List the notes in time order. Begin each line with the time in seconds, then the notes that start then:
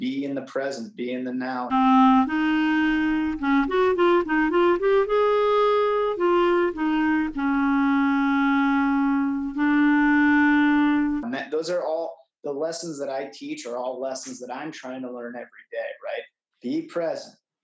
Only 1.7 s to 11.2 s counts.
1.70 C4
2.26 D#4
3.38 C#4
3.67 F#4
3.95 F4
4.25 D#4
4.50 F4
4.79 G4
5.06 G#4
6.16 F4
6.73 D#4
7.35 C#4
9.54 D4